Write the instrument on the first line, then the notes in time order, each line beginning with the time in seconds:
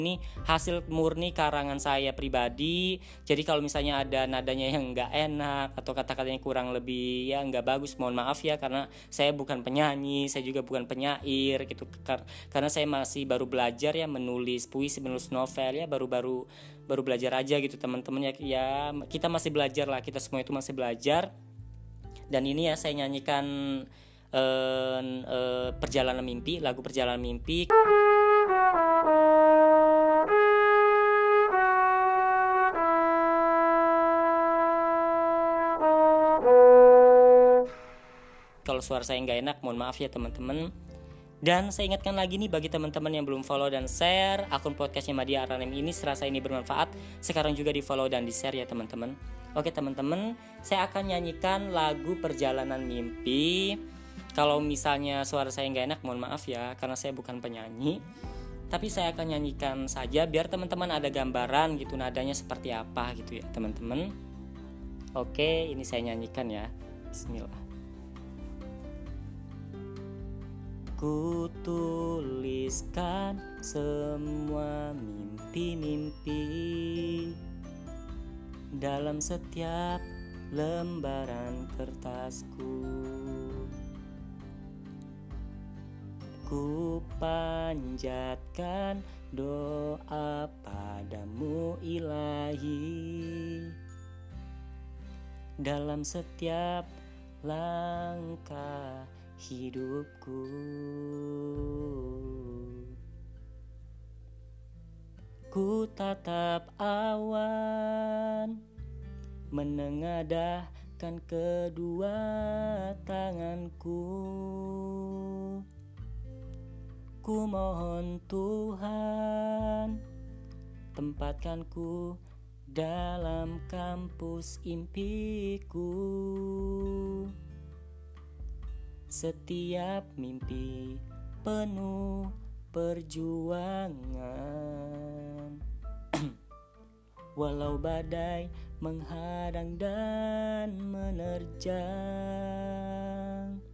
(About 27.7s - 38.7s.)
trombone
27.70 A4
27.86 G#4
28.48 F#4
28.74 E4
29.04 D#4
30.27 G#4
31.51 F#4
32.74 E4
35.79 D#4
36.43 B3